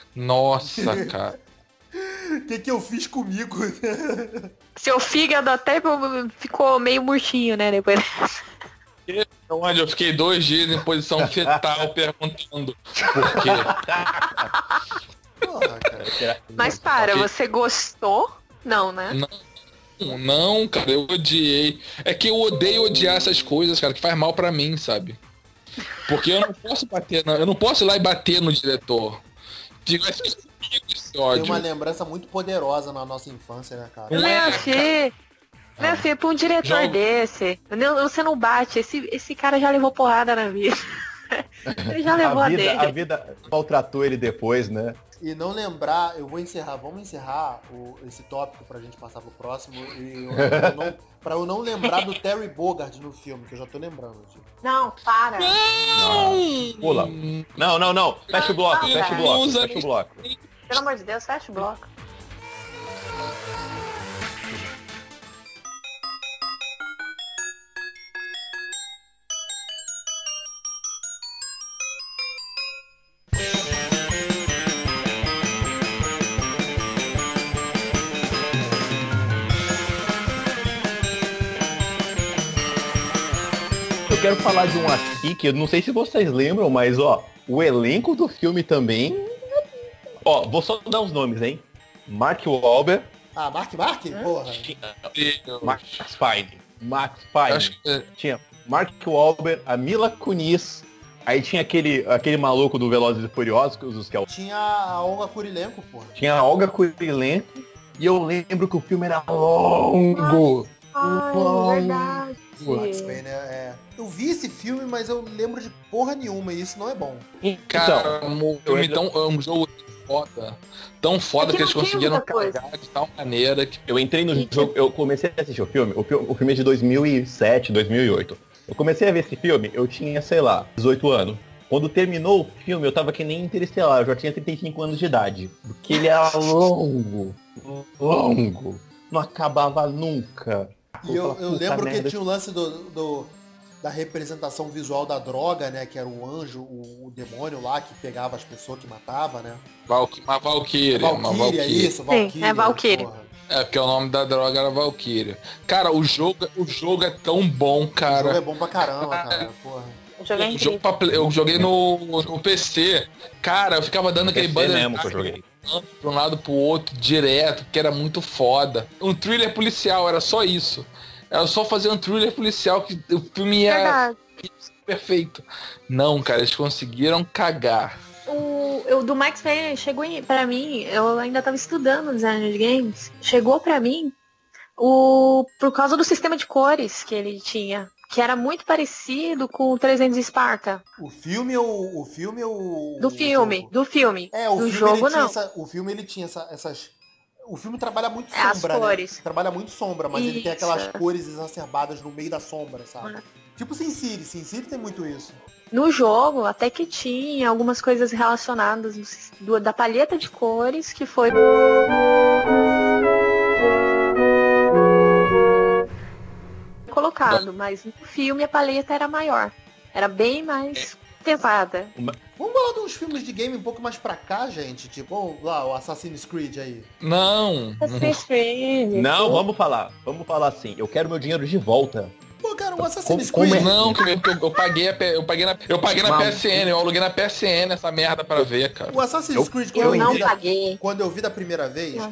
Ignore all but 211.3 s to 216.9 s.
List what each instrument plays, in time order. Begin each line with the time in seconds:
211.30 tuba A3, trombone C4, horn C5, trumpet F#5
211.86 tuba B3, trombone D4, horn B4, trumpet G5
212.44 tuba C4, trombone D#4, horn A4, trumpet F#5
212.75 horn G#4
213.01 tuba C#4, trombone E4, trumpet E5
213.58 tuba A#3, trombone C#4, horn F#4
214.15 tuba B3, trombone B3, trumpet D#5
214.70 tuba F3, horn G#4, trumpet C#5
215.28 tuba F#3, trombone A#3, horn F#4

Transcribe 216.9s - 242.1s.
colocado, mas no filme a paleta era maior. Era bem mais pesada. Vamos falar de uns filmes de game um pouco mais pra cá, gente? Tipo, lá, o Assassin's Creed aí. Não. Assassin's Creed. Não, vamos falar. Vamos falar assim. Eu quero meu dinheiro de volta. Pô, cara, o Assassin's Creed. Como é? Não, eu, eu, paguei a, eu paguei na, eu paguei na PSN, eu aluguei na PSN essa merda pra ver, cara. O Assassin's Creed, quando eu, eu não paguei. Da, quando eu vi da primeira vez, é.